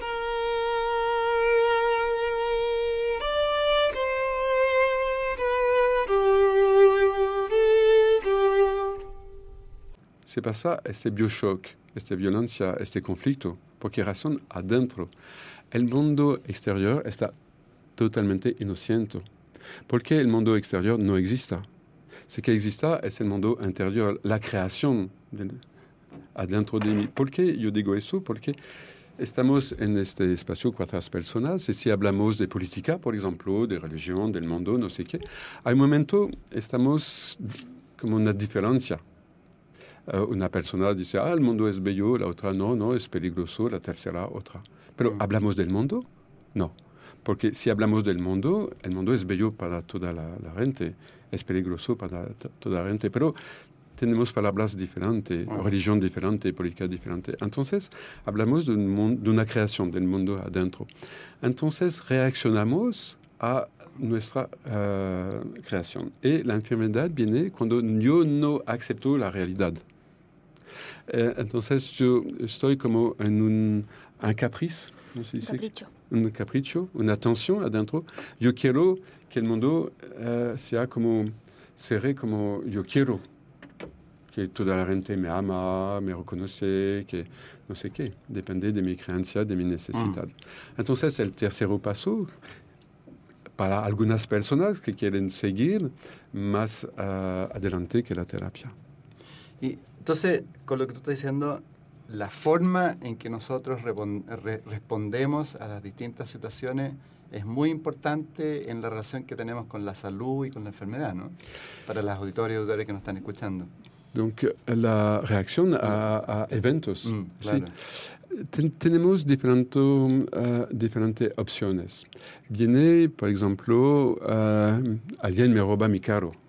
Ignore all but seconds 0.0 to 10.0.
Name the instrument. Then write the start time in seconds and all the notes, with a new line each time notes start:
violin
0.00 A#4
3.20 D5
3.94 C5
5.37 B4
6.06 G4
7.49 A4
8.24 G4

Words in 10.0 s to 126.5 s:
se pasa este bioshock, esta violencia, este conflicto, porque razón adentro? El mundo exterior está totalmente inocente. ¿Por qué el mundo exterior no existe? Ce que exista es el mundo interior, la creación de, adentro de mí. ¿Por qué yo digo eso? Porque estamos en este espacio cuatro personas y si hablamos de política, por ejemplo, de religión, del mundo, no sé qué, hay un momento estamos como una diferencia. Uh, una persona dice, ah, el mundo es bello, la otra no, no, es peligroso, la tercera otra. Pero ¿hablamos del mundo? No. Porque si hablamos del mundo, el mundo es bello para toda la, la gente, es peligroso para toda la gente, pero tenemos palabras diferentes, Ah. religión diferente, política diferente. Entonces, hablamos de, un de una creación del mundo adentro. Entonces, reaccionamos a nuestra eh, creación. Y la enfermedad viene cuando yo no acepto la realidad. Eh, entonces, yo estoy como en un, un caprice, no sé si- Capricho. un capricho, una tensión adentro. Yo quiero que el mundo eh, sea como, seré como yo quiero. Que toda la gente me ama, me reconoce, que no sé qué. Depende de mi creencia, de mi necesidad. Entonces, el tercer paso, para algunas personas que quieren seguir más eh, adelante que la terapia. Y entonces, con lo que tú estás diciendo, la forma en que nosotros re- respondemos a las distintas situaciones es muy importante en la relación que tenemos con la salud y con la enfermedad, ¿no? Para las auditoras y auditores que nos están escuchando. Donc, la reacción a, a eventos. Mm, sí. claro. Ten- tenemos diferente, eh, diferentes opciones. Viene, por ejemplo, eh, alguien me roba mi carro,